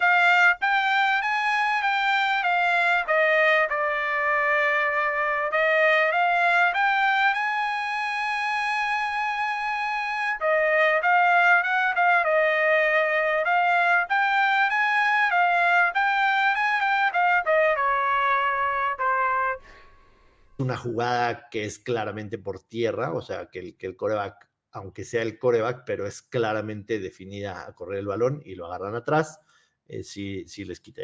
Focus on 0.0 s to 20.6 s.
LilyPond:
\new Staff \with { instrumentName = "trumpet" } { \time 4/4 \tempo 4 = 98 f''4 g''4 gis''4 g''4 | f''4 dis''4 d''2~ | d''4 dis''4 f''4 g''4 | gis''1~ |
gis''4 dis''4 f''4 fis''8 f''8 | dis''2 f''4 g''4 | gis''4 f''4 g''4 gis''8 g''8 | f''8 dis''8 cis''2 c''4 | }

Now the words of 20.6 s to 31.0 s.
una jugada que es claramente por tierra, o sea, que el, que el coreback, aunque sea el coreback, pero es claramente definida a correr el balón y lo agarran atrás, eh, sí, sí les quita